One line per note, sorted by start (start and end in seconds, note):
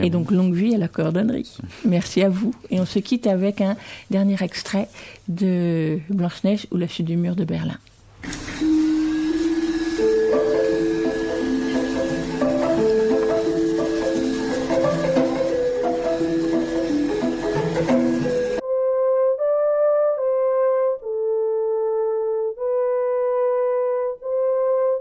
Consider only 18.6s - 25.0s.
18.60 19.38 C5
19.38 20.17 D5
20.17 20.97 C5
21.01 22.57 A4
22.57 24.17 B4
24.21 25.01 C5